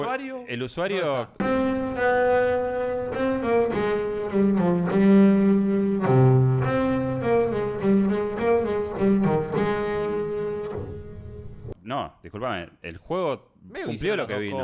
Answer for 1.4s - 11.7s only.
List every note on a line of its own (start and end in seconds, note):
1.40 1.96 C4
1.96 3.12 B3
3.14 3.42 C4
3.42 3.71 A#3
3.73 4.30 G#3
4.30 4.58 G3
4.58 4.87 F3
4.90 6.05 G3
6.05 6.63 C3
6.64 7.22 C4
7.22 7.51 A#3
7.51 7.80 G#3
7.81 8.09 G3
8.09 8.38 G#3
8.38 8.64 A#3
8.64 8.93 G#3
8.98 9.24 G3
9.24 9.53 D#3
9.55 10.72 G#3